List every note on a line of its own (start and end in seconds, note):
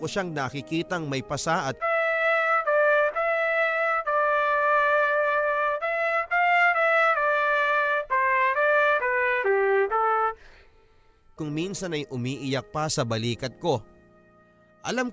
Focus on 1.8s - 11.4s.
1.80 2.65 E5
2.65 3.10 D5
3.15 4.05 E5
4.05 5.80 D5
5.80 6.26 E5
6.30 6.74 F5
6.74 7.15 E5
7.15 8.05 D5
8.10 8.54 C5
8.54 9.00 D5
9.00 9.44 B4
9.44 9.89 G4
9.90 10.35 A4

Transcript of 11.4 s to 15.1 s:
kung minsan ay umiiyak pa sa balikat ko. Alam